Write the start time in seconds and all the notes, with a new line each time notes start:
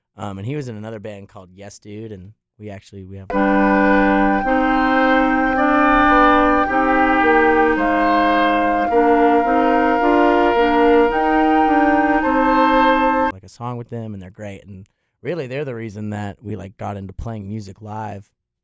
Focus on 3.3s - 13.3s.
3.30 G3 D4 B4 G5
4.43 C4 D#4 C5
5.56 D4 D5
6.07 B3
6.67 C4 D#4 G4
7.21 A#3
7.76 G#3 C5 F5
8.89 A#3 D4 A#4
9.43 C4 D#4
9.99 D4 F4
10.54 A#3 D4
11.08 D#4 G5
11.66 D4
12.20 C4 C5 A5